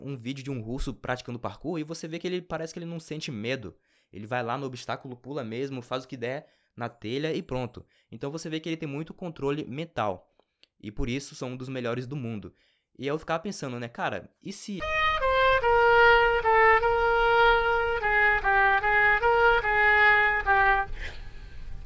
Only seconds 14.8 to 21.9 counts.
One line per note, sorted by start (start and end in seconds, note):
14.80 15.20 D#5
15.20 15.61 C5
15.61 16.42 A#4
16.43 16.81 A4
16.81 18.01 A#4
18.01 18.41 G#4
18.42 18.81 G4
18.81 19.21 G#4
19.21 19.61 A#4
19.62 20.43 G#4
20.45 20.85 G4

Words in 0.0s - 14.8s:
um vídeo de um russo praticando parkour e você vê que ele parece que ele não sente medo. Ele vai lá no obstáculo, pula mesmo, faz o que der na telha e pronto. Então você vê que ele tem muito controle mental. E por isso são um dos melhores do mundo. E eu ficava pensando, né, cara, e se